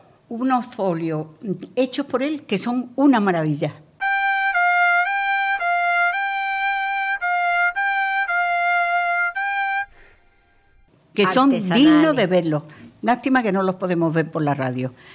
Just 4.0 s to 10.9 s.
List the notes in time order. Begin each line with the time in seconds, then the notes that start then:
4.00 G5
4.53 F5
5.05 G5
5.59 F5
6.12 G5
7.20 F5
7.75 G5
8.27 F5
9.34 G5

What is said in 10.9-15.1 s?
que son dignos de verlos. Lástima que no los podemos ver por la radio,